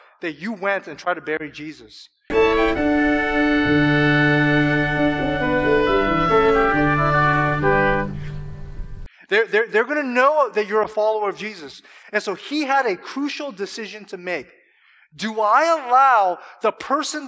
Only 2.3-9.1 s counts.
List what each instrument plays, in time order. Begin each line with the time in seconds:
2.30 tuba A3, cello E4, oboe C#5 A5
2.57 oboe G5
2.74 tuba D4, cello D4, oboe A4 F#5
3.66 tuba D3
4.96 tuba D4
5.20 tuba C#4
5.40 tuba B3, oboe B4
5.64 tuba A3
5.86 tuba G3, oboe E5
6.07 tuba E3
6.28 tuba A3, cello C#4, oboe A4
6.53 oboe G4
6.69 tuba D3, cello D4
6.75 oboe D5
6.96 oboe E4
7.12 oboe F#4
7.61 tuba G3, oboe G4 B4